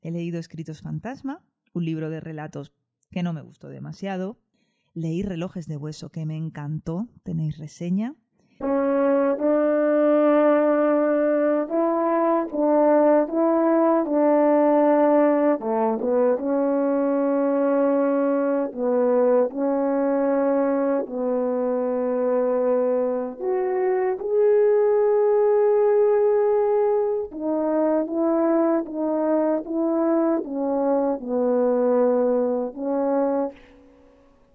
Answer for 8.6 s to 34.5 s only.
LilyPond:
\new Staff \with { instrumentName = "horn" } { \time 4/4 \tempo 4 = 77 cis'4 d'2. | e'4 d'4 e'4 d'4~ | d'4 a8 b8 cis'2~ | cis'4 b4 cis'2 |
b2. fis'4 | gis'1 | dis'4 e'4 dis'4 e'4 | cis'4 b2 cis'4 | }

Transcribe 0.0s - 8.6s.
He leído Escritos Fantasma, un libro de relatos que no me gustó demasiado. Leí Relojes de Hueso, que me encantó, tenéis reseña